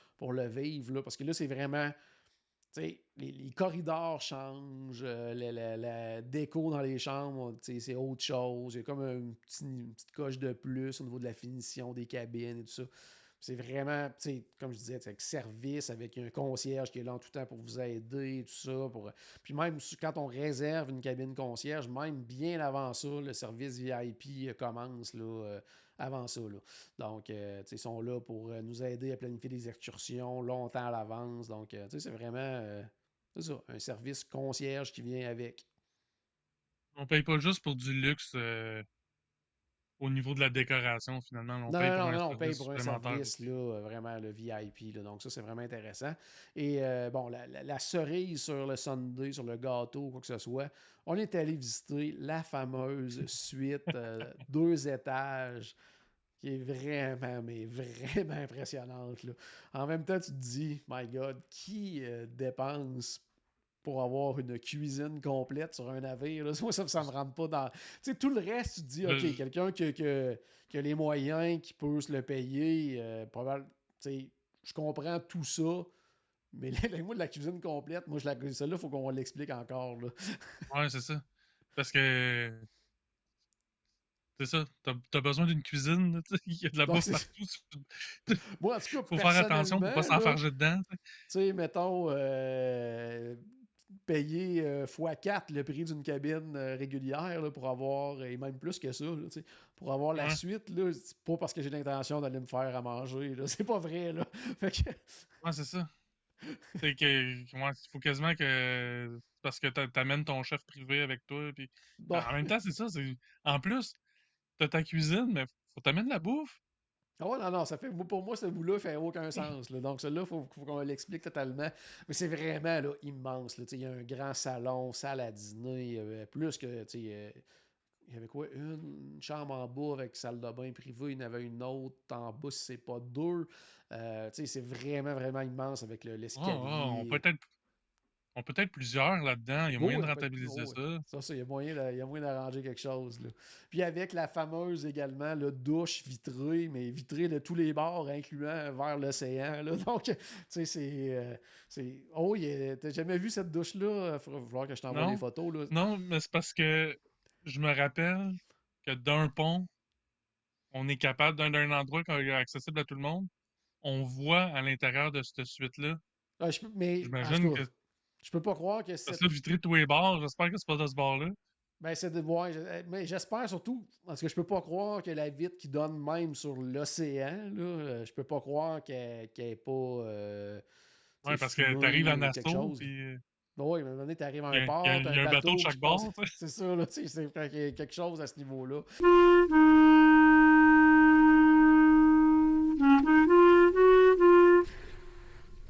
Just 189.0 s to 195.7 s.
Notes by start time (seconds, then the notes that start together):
189.00 F4
189.47 D#4
192.77 C#4
193.02 D#4
193.26 F4
193.71 F#4
194.16 F4